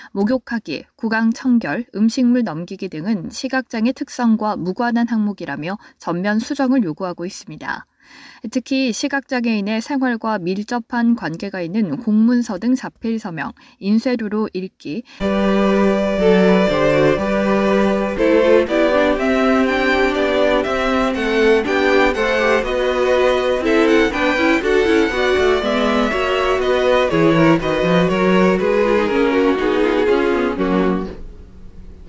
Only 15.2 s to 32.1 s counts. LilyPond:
<<
  \new Staff \with { instrumentName = "violin" } { \time 4/4 \tempo 4 = 121 d''1~ | d''2 c''4 d''4 | e''4 g''4 d''4 e''4 | fis''4 g''4 fis''4 dis''4~ |
dis''4 e''8 fis''8 g''4 fis''4~ | fis''4 e''2 dis''4 | cis''4 dis''4 cis''4 b'4 | ais'4 gis'2 fis'4 | }
  \new Staff \with { instrumentName = "violin" } { \time 4/4 b'2 a'8 b'8 c''4 | b'2 a'4 g'4~ | g'1 | a'4 g'4 c''4 b'4~ |
b'4 a'4 b'4 a'4 | d''2 cis''4 b'4 | gis'8 ais'8 b'4 ais'4 gis'4~ | gis'8 fis'4 f'16 fis'16 f'4 cis'4 | }
  \new Staff \with { instrumentName = "viola" } { \time 4/4 g'2 a'4 g'8 fis'8 | g'2 e'8 f'8 e'8 d'8 | c'4 d'2 c'4~ | c'4 d'4 a'8 g'8 fis'4~ |
fis'4 e'4 d'8 e'8 fis'8 e'8 | fis'4 b4 fis'2 | e'4 fis'2~ fis'8 f'16 dis'16 | cis'4 dis'4 cis'8 b8 ais4 | }
  \new Staff \with { instrumentName = "cello" } { \time 4/4 g2 fis4 d4 | g2 a4 b4 | c'2 b4 c'4 | a4 b4 a4 b4~ |
b4 c'4 b8 cis'8 d'8 cis'8 | b8 a8 gis4 ais4 b4 | e4 dis8 f8 fis4 gis4 | ais4 b4 cis'4 fis4 | }
>>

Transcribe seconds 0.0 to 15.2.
목욕하기, 구강 청결, 음식물 넘기기 등은 시각장애 특성과 무관한 항목이라며 전면 수정을 요구하고 있습니다. 특히 시각장애인의 생활과 밀접한 관계가 있는 공문서 등 자필 서명, 인쇄료로 읽기,